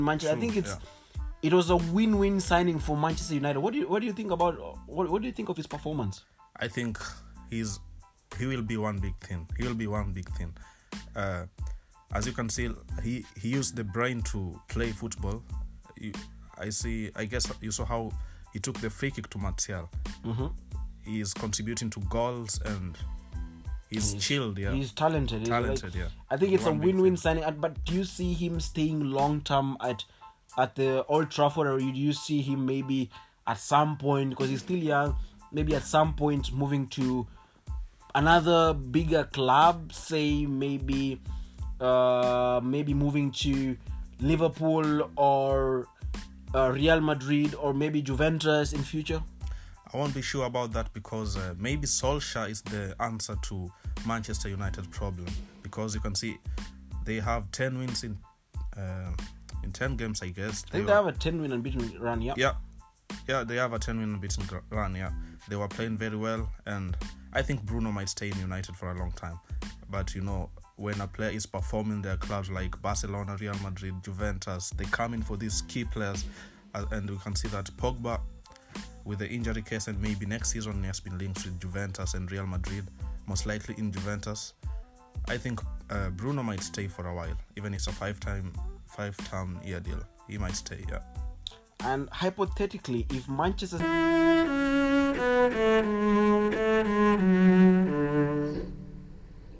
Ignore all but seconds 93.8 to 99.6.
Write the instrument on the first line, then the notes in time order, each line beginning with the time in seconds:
cello
93.80 E4
94.46 C#4
95.17 B3
95.53 A3
95.83 G#3
96.54 A3
96.85 G#3
97.18 F#3
97.86 D3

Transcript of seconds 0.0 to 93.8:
Manchester. I think it's yeah. it was a win-win signing for Manchester United. What do you what do you think about what, what do you think of his performance? I think he's he will be one big thing. He will be one big thing. Uh, as you can see, he he used the brain to play football. You, I see. I guess you saw how he took the free kick to Martial. Mm-hmm. He is contributing to goals and he's, chilled. Yeah, He's talented. He's Talented, like- yeah. I think it's a win-win signing. But do you see him staying long term at at the Old Trafford, or do you see him maybe at some point because he's still young? Maybe at some point moving to another bigger club, say maybe uh maybe moving to Liverpool or uh, Real Madrid or maybe Juventus in future. I won't be sure about that because uh, maybe Solskjaer is the answer to Manchester United's problem because you can see they have 10 wins in uh, in 10 games I guess. I think they have a 10 win unbeaten run, yeah. yeah. Yeah they have a 10 win unbeaten run yeah. They were playing very well and I think Bruno might stay in United for a long time. But you know when a player is performing their clubs like Barcelona Real Madrid Juventus they come in for these key players uh, and we can see that Pogba with the injury case and maybe next season he has been linked with Juventus and Real Madrid, most likely in Juventus. I think uh, Bruno might stay for a while, even if it's a five-time, five-term year deal. He might stay, yeah. And hypothetically, if Manchester